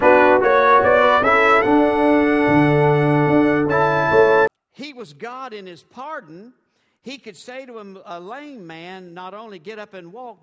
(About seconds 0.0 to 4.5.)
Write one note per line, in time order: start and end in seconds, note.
0.00 0.42 B3
0.00 0.40 D4
0.00 0.43 F#4
0.00 0.41 B4
0.40 0.83 A#3
0.40 1.22 F#4
0.40 0.83 C#5
0.40 1.00 C#5
0.83 1.20 B3
0.83 1.23 D5
1.00 1.20 B4
1.20 1.61 C#4
1.20 1.64 E4
1.20 4.08 A4
1.20 1.62 E5
1.62 3.68 D4
1.62 2.46 D4
1.62 3.66 F#5
2.47 3.26 D3
3.26 3.66 D4
3.66 4.07 C#4
3.66 4.48 E4
3.66 4.48 A5
4.08 4.48 A3
4.08 4.48 C#5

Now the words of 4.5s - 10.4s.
he was God in his pardon. He could say to a lame man, not only get up and walk,